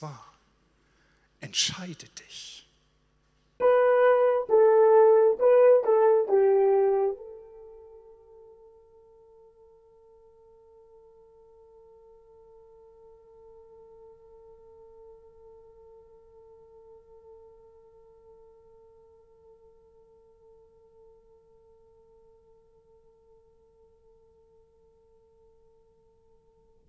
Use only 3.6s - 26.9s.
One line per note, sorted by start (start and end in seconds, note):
3.60 4.47 B4
4.49 5.38 A4
5.39 5.83 B4
5.83 6.28 A4
6.28 7.17 G4
7.17 26.87 A4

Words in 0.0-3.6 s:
wahr. Entscheide dich.